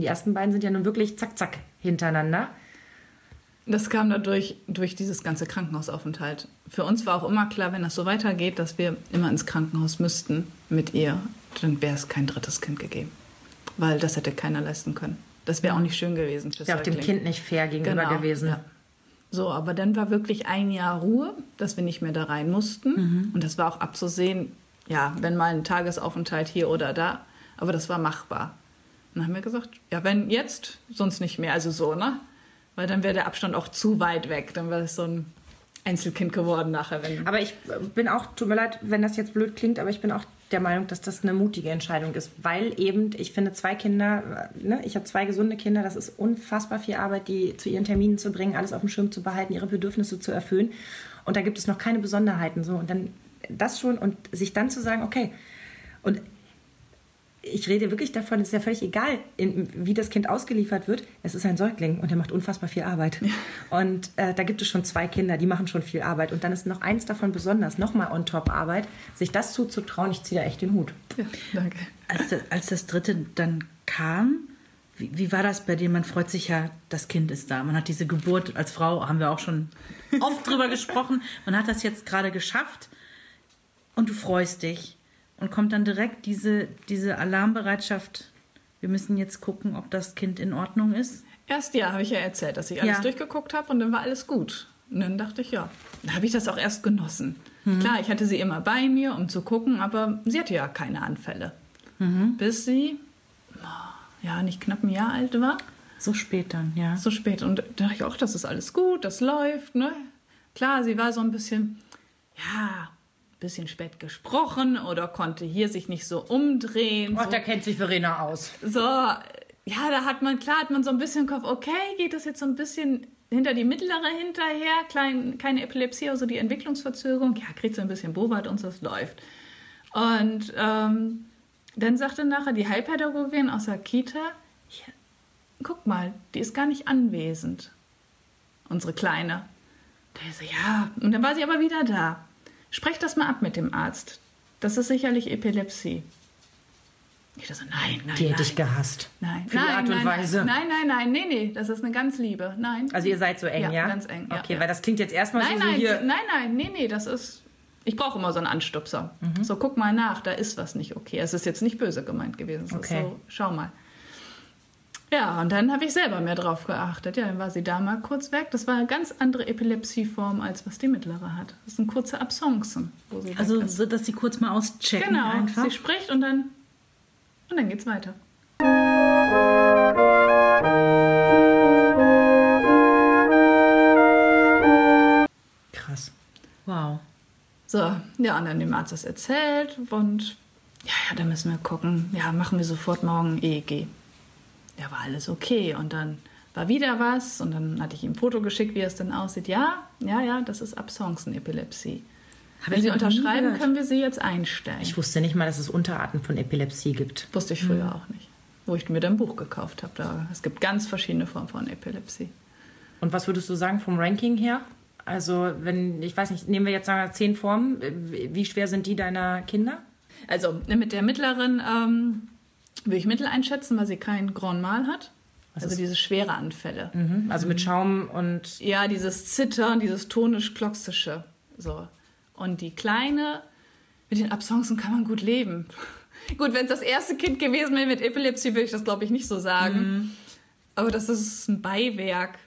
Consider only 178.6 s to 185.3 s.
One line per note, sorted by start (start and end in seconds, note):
178.60 179.28 C4
178.60 179.27 D#4
178.60 178.94 D#5
178.60 179.75 G#5
178.96 179.29 D5
179.28 179.95 G#3
179.28 179.94 C4
179.28 179.96 D#5
179.75 179.92 G5
179.94 180.60 A#3
179.94 180.60 F4
179.94 180.63 D5
179.94 180.28 F5
180.28 180.61 G#5
180.60 181.27 D#3
180.60 182.62 D#4
180.60 181.94 A#4
180.60 181.96 G5
181.28 181.61 D#4
181.61 181.94 D4
181.94 182.61 C4
181.94 182.59 C5
181.94 183.30 G#5
182.59 183.24 D4
182.59 183.26 F4
182.59 185.26 A#4
183.24 184.58 D#4
183.24 184.60 D#4
183.24 183.96 G5
183.96 184.62 F5
184.62 185.26 D4
184.62 185.26 G5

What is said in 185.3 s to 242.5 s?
Krass. Wow. So, ja, und dann dem Arzt das erzählt und ja, ja, da müssen wir gucken. Ja, machen wir sofort morgen EEG. Ja, war alles okay. Und dann war wieder was und dann hatte ich ihm ein Foto geschickt, wie es denn aussieht. Ja, ja, ja, das ist Absencenepilepsie. Hab Wenn Sie unterschreiben, können wir Sie jetzt einstellen. Ich wusste nicht mal, dass es Unterarten von Epilepsie gibt. Wusste ich früher auch nicht. Wo ich mir dann ein Buch gekauft habe. Da, es gibt ganz verschiedene Formen von Epilepsie. Und was würdest du sagen vom Ranking her? Also, wenn, ich weiß nicht, nehmen wir jetzt sagen wir zehn Formen, wie schwer sind die deiner Kinder? Also mit der mittleren ähm, würde ich mittel einschätzen, weil sie kein Grand Mal hat. Also diese schwere Anfälle. Mhm. Also mit Schaum und. Ja, dieses Zittern, dieses tonisch-kloxische. So. Und die Kleine, mit den Absoncen kann man gut leben. gut, wenn es das erste Kind gewesen wäre mit Epilepsie, würde ich das, glaube ich, nicht so sagen. Mhm. Aber das ist ein Beiwerk.